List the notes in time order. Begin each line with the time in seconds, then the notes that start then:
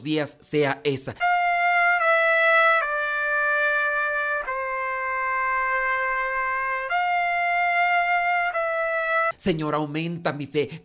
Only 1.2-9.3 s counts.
1.20 F5
2.00 E5
2.81 D5
4.46 C5
6.89 F5
8.53 E5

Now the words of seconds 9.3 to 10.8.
Señor, aumenta mi fe.